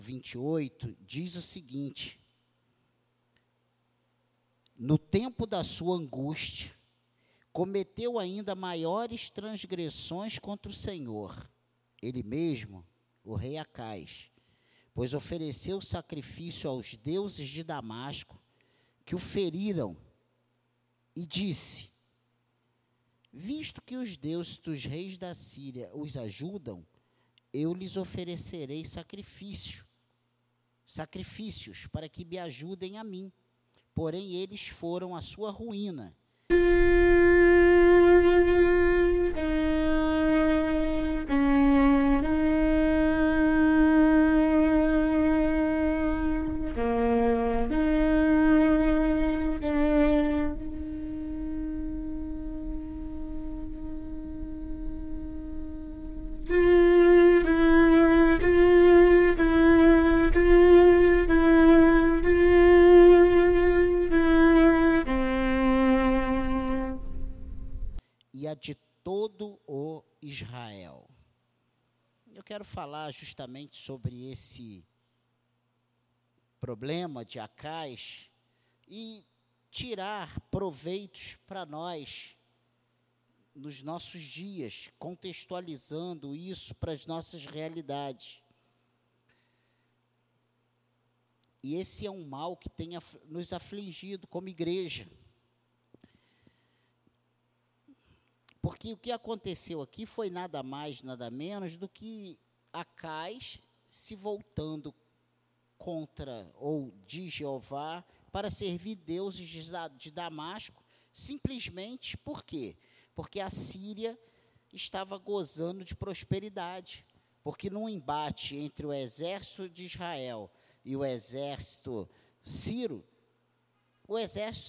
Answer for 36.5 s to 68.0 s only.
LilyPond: \new Staff \with { instrumentName = "viola" } { \time 4/4 \tempo 4 = 63 f'2. dis'4~ | dis'4 cis'4 dis'2~ | dis'2~ dis'8. ais4 dis'16~ | dis'4.~ dis'16 d'4 dis'4~ dis'16~ |
dis'1~ | dis'4 f'4 e'4 f'4 | e'4 f'4 e'4 f'4~ | f'4 e'4 c'2 | }